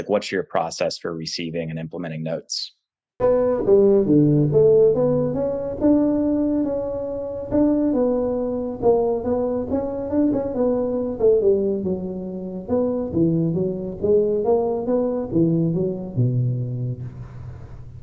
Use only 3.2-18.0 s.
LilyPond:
\new Staff \with { instrumentName = "tuba" } { \time 4/4 \tempo 4 = 139 b4 g4 d4 a4 | b4 cis'4 d'2 | cis'2 d'4 b4~ | b4 ais4 b4 cis'4 |
d'8 cis'8 b4. a8 g4 | fis2 b4 e4 | fis4 gis4 ais4 b4 | e4 fis4 b,2 | }